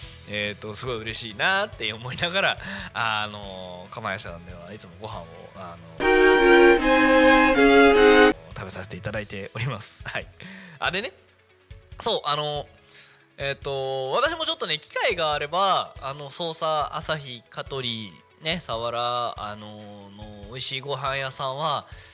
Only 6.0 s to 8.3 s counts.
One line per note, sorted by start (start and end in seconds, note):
6.00 6.37 D#4
6.00 6.38 F#4
6.00 6.78 A#4
6.00 6.78 G5
6.37 6.76 C#4
6.37 6.77 F4
6.77 7.55 C4
6.77 7.52 D#4
6.77 7.56 C5
6.77 7.54 G#5
7.52 7.91 C#4
7.52 7.94 C#4
7.52 8.32 G#4
7.52 7.93 F5
7.94 8.32 C4
7.94 8.32 D#4
7.94 8.32 F#5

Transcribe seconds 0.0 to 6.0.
えー、とすごい嬉しいなって思いながらあの釜屋さんではいつもご飯をあの